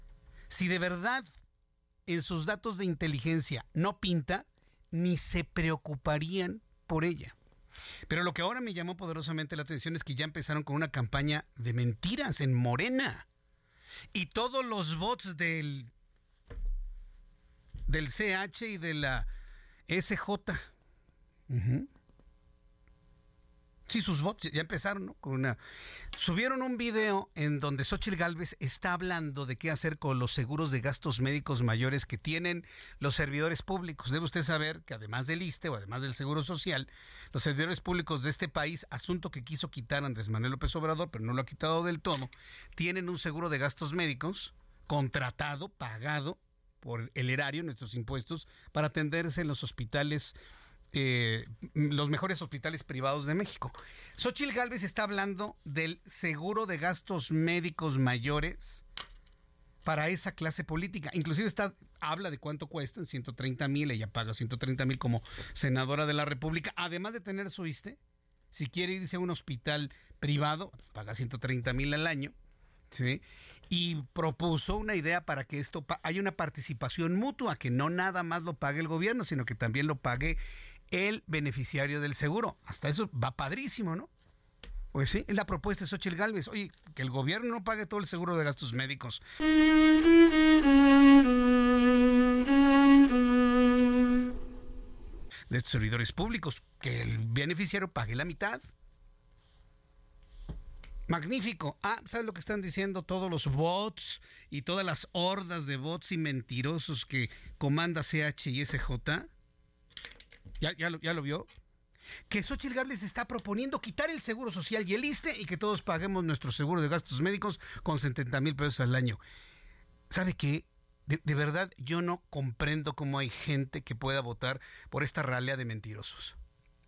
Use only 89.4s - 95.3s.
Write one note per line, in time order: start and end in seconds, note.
89.40 90.01 D#4
90.04 90.30 E4
90.30 90.61 D#4
90.62 91.23 C#4
91.23 92.44 B3
92.46 93.07 C#4
93.09 94.30 B3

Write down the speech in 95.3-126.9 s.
de estos servidores públicos, que el beneficiario pague la mitad. Magnífico. Ah, ¿sabes lo que están diciendo todos los bots y todas las hordas de bots y mentirosos que comanda CH y SJ? ¿Ya, ya, lo, ya lo vio? que Xochitl Gálvez está proponiendo quitar el seguro social y el ISTE y que todos paguemos nuestro seguro de gastos médicos con 70 mil pesos al año. ¿Sabe qué? De, de, verdad, yo no comprendo cómo hay gente que pueda votar por esta ralea de mentirosos.